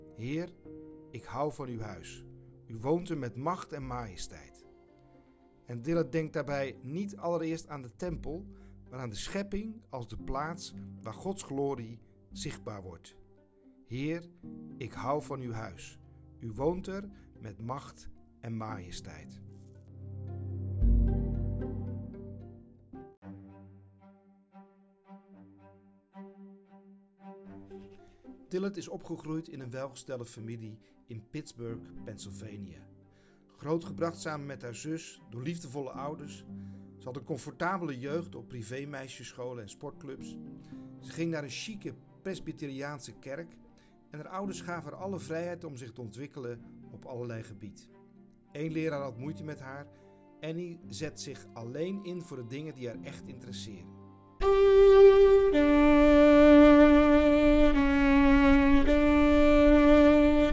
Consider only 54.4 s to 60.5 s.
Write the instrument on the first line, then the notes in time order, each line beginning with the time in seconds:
viola
54.41 G4
55.53 D4
57.74 C#4
58.85 D4